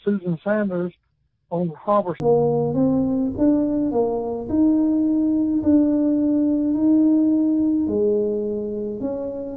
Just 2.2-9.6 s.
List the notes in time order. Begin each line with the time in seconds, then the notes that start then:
2.20 A#3
2.74 C4
3.37 D4
3.91 A#3
4.48 D#4
5.63 D4
6.73 D#4
7.87 G#3
9.00 C#4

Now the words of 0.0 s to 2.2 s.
Susan Sanders owned Harbor